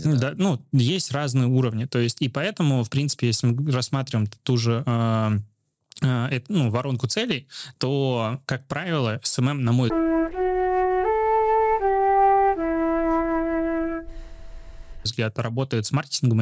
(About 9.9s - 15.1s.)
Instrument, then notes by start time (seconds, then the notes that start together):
flute
9.90 E4
10.33 F#4
11.04 A4
11.80 G4
12.56 E4